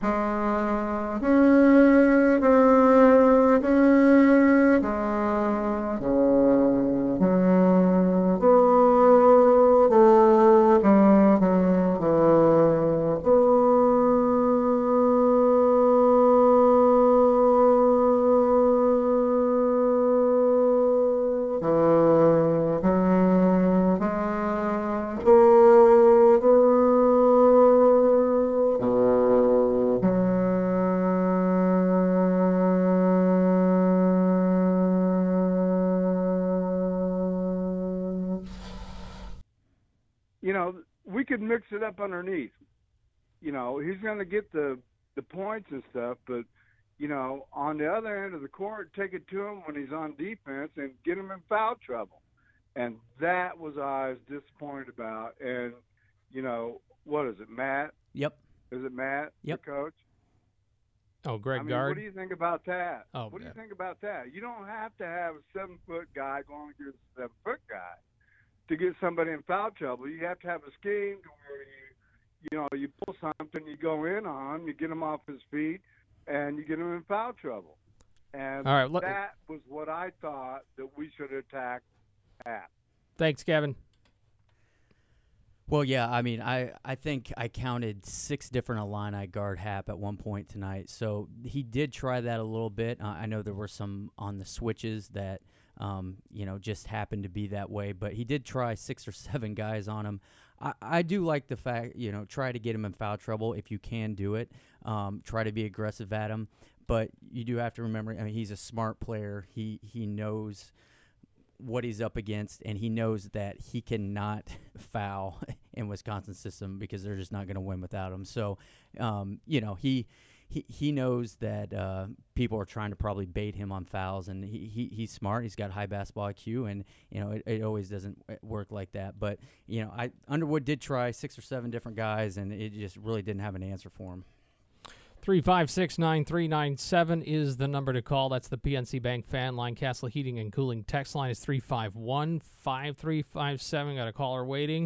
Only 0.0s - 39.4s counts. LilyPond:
\new Staff \with { instrumentName = "bassoon" } { \time 4/4 \tempo 4 = 50 gis4 cis'4 c'4 cis'4 | gis4 cis4 fis4 b4~ | b16 a8. g8 fis8 e4 b4~ | b1~ |
b2 e4 fis4 | gis4 ais4 b2 | b,4 fis2.~ | fis1 | }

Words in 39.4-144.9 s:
you know, we could mix it up underneath. You know, he's going to get the the points and stuff, but you know, on the other end of the court, take it to him when he's on defense and get him in foul trouble. And that was I was disappointed about. And you know, what is it, Matt? Yep. Is it Matt, Yep. the coach? Oh, Greg I mean, Gard. what do you think about that? Oh, what do you think about that? You don't have to have a seven foot guy going against a seven foot guy to get somebody in foul trouble. You have to have a scheme to where you, you know, you pull something, you go in on, him, you get him off his feet, and you get him in foul trouble. And All right, let- that was what I thought that we should attack at. Thanks, Kevin. Well, yeah, I mean, I, I think I counted six different Illini guard Happ at one point tonight. So he did try that a little bit. Uh, I know there were some on the switches that, um, you know, just happened to be that way, but he did try six or seven guys on him. I, I do like the fact, you know, try to get him in foul trouble if you can do it. Um, try to be aggressive at him. But you do have to remember, I mean, he's a smart player. He he knows what he's up against, and he knows that he cannot foul in Wisconsin system because they're just not going to win without him. So, um, you know, he. He, he knows that uh, people are trying to probably bait him on fouls, and he, he he's smart. He's got high basketball IQ, and you know it, it always doesn't work like that. But you know, I Underwood did try six or seven different guys, and it just really didn't have an answer for him. 356 9397 is the number to call. That's the PNC Bank fan line. Castle Heating and Cooling text line is 351 5357. Got a caller waiting.